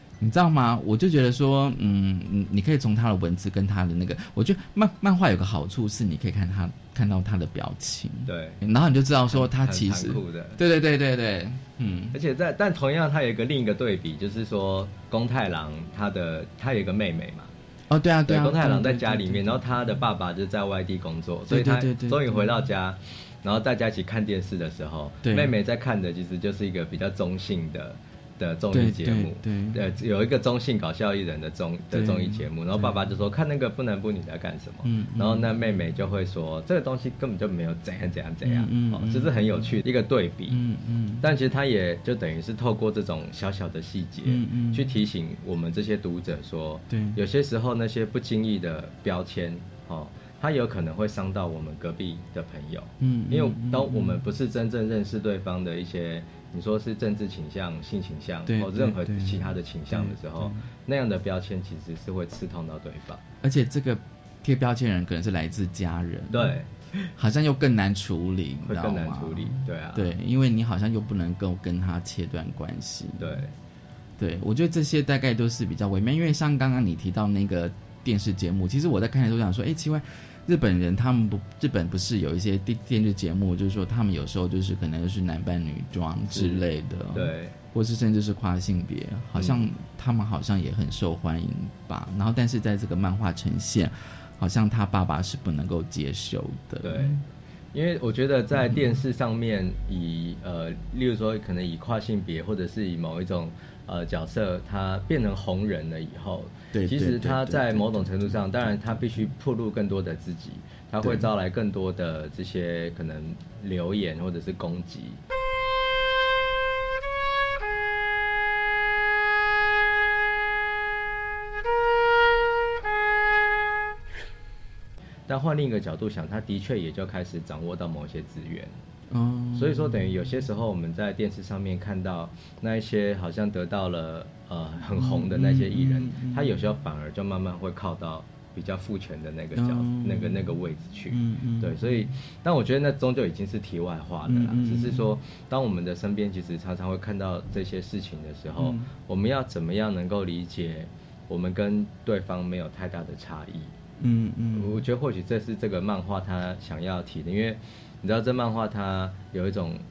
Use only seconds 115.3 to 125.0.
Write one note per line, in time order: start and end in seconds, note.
115.30 117.01 C5
117.01 117.59 C#5
117.60 121.64 G#4
121.64 122.79 A#4
122.83 123.99 G#4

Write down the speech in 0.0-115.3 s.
你知道吗？我就觉得说，嗯，你你可以从他的文字跟他的那个，我觉得漫漫画有个好处是，你可以看他看到他的表情，对，然后你就知道说他其实，对对对对对，嗯，而且在但同样他有一个另一个对比，就是说宫太郎他的他有一个妹妹嘛，哦对啊对啊，宫太郎在家里面，然后他的爸爸就在外地工作，所以他终于回到家。然后大家一起看电视的时候，妹妹在看的其实就是一个比较中性的的综艺节目，对，呃，有一个中性搞笑艺人的综的综艺节目。然后爸爸就说看那个不男不女在干什么，嗯，然后那妹妹就会说这个东西根本就没有怎样怎样怎样，嗯，哦，就是很有趣的一个对比，嗯嗯。但其实他也就等于是透过这种小小的细节，嗯嗯，去提醒我们这些读者说，对，有些时候那些不经意的标签，哦。他有可能会伤到我们隔壁的朋友，嗯，因为当我们不是真正认识对方的一些，你说是政治倾向、性倾向或任何其他的倾向的时候，那样的标签其实是会刺痛到对方。而且这个贴标签人可能是来自家人，对，好像又更难处理，会更难处理，对啊，对，因为你好像又不能够跟他切断关系，对，对，我觉得这些大概都是比较微妙，因为像刚刚你提到那个电视节目，其实我在看的时候想说，哎，奇怪。日本人他们不，日本不是有一些电电视节目，就是说他们有时候就是可能就是男扮女装之类的。对或是甚至是跨性别，好像他们好像也很受欢迎吧。然后，但是在这个漫画呈现，好像他爸爸是不能够接受的。对，因为我觉得在电视上面，以呃，例如说可能以跨性别，或者是以某一种呃角色，他变成红人了以后，对，其实他在某种程度上，当然他必须暴露更多的自己，他会招来更多的这些可能留言或者是攻击。